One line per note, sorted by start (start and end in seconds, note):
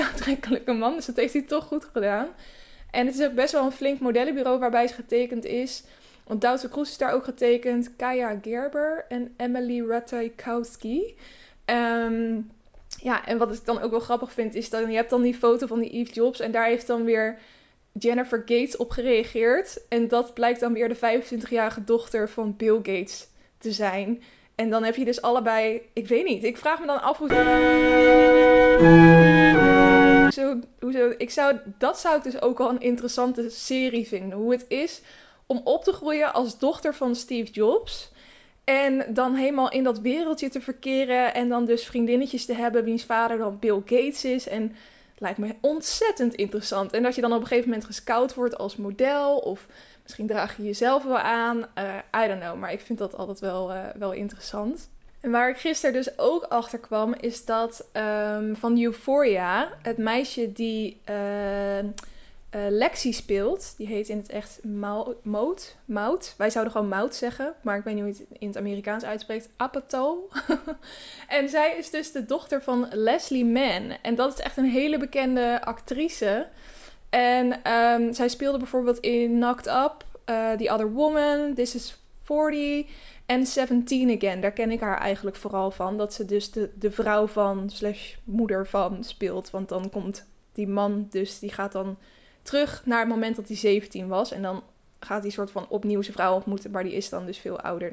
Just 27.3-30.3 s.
27.30 28.80 B3
27.30 28.78 D#4
27.30 29.53 B4
27.30 28.80 F#5
28.78 29.55 E3
28.78 29.15 E4
28.78 29.54 G#5
29.20 29.57 D#4
29.53 30.31 F#3
29.53 30.31 C#4
29.53 30.28 A#4
29.53 30.29 F#5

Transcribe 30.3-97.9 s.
zo, hoe zo ik zou, dat zou ik dus ook al een interessante serie vinden. Hoe het is om op te groeien als dochter van Steve Jobs. En dan helemaal in dat wereldje te verkeren. En dan dus vriendinnetjes te hebben wiens vader dan Bill Gates is. En lijkt me ontzettend interessant. En dat je dan op een gegeven moment gescout wordt als model. Of misschien draag je jezelf wel aan. Uh, I don't know. Maar ik vind dat altijd wel, uh, wel interessant. En waar ik gisteren dus ook achter kwam, is dat um, van Euphoria, het meisje die uh, uh, Lexi speelt. Die heet in het echt Mout. Mout. Wij zouden gewoon Mout zeggen. Maar ik weet niet hoe het in het Amerikaans uitspreekt. Apatow. en zij is dus de dochter van Leslie Mann. En dat is echt een hele bekende actrice. En um, zij speelde bijvoorbeeld in Knocked Up. Uh, The Other Woman. This is 40. En 17 Again. Daar ken ik haar eigenlijk vooral van. Dat ze dus de, de vrouw van slash moeder van speelt. Want dan komt die man dus, die gaat dan terug naar het moment dat hij 17 was. En dan gaat hij soort van opnieuw zijn vrouw ontmoeten, maar die is dan dus veel ouder.